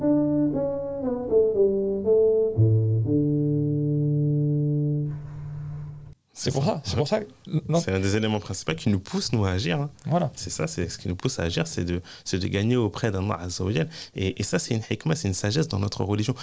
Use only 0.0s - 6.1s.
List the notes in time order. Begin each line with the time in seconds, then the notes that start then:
0.00 D4
0.53 C#4
1.02 B3
1.29 A3
1.53 G3
2.04 A3
2.55 A2
3.04 D3